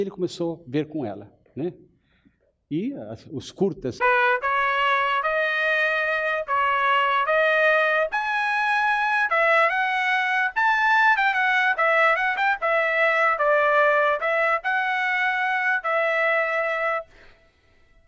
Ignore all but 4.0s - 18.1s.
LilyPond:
\new Staff \with { instrumentName = "trumpet" } { \time 4/4 \tempo 4 = 147 b'4 cis''2 dis''4~ | dis''2 cis''2 | dis''2 gis''2~ | gis''4 e''4 fis''2 |
a''4. g''8 fis''4 e''4 | fis''8 g''8 e''2 d''4~ | d''4 e''4 fis''2~ | fis''4 e''2. | }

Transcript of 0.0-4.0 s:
ele começou a ver com ela. Né? E as, os curtas